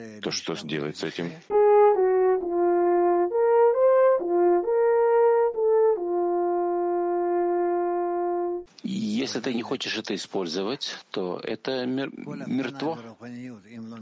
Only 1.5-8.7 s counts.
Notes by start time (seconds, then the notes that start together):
1.50 G#4
1.95 F#4
2.41 F4
3.30 A#4
3.74 C5
4.19 F4
4.63 A#4
5.54 A4
5.96 F4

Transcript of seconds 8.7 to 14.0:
Если ты не хочешь это использовать, то это мер, мертво.